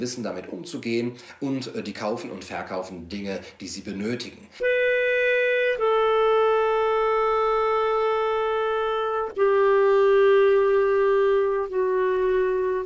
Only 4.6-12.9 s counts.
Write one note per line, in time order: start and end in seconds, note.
4.60 5.78 B4
5.78 9.31 A4
9.36 11.69 G4
11.69 12.85 F#4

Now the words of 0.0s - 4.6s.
wissen damit umzugehen und äh, die kaufen und verkaufen Dinge, die sie benötigen.